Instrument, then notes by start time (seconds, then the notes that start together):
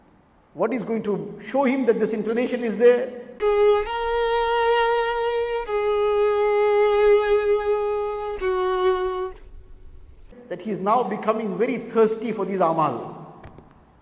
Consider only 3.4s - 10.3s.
violin
3.40 G#4
3.85 A#4
5.65 G#4
8.40 F#4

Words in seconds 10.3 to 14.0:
That he is now becoming very thirsty for these amal.